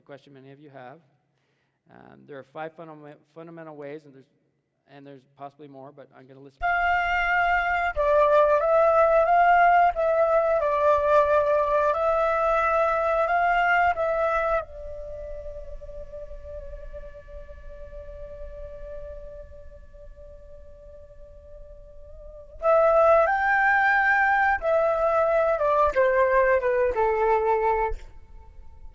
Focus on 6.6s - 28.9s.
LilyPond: \new Staff \with { instrumentName = "flute" } { \time 4/4 \tempo 4 = 90 f''2 d''4 e''4 | f''4 e''4 d''2 | e''2 f''4 e''4 | d''1~ |
d''1~ | d''1 | e''4 g''2 e''4~ | e''8 d''8 c''4 b'8 a'4. | }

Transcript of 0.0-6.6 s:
a question many of you have. Um, there are five fundamental ways, and there's, and there's possibly more, but I'm going to list